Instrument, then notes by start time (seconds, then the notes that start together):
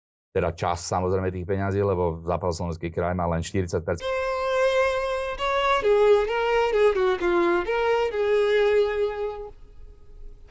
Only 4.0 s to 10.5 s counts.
violin
4.00 C5
5.38 C#5
5.82 G#4
6.27 A#4
6.73 G#4
6.95 F#4
7.20 F4
7.65 A#4
8.11 G#4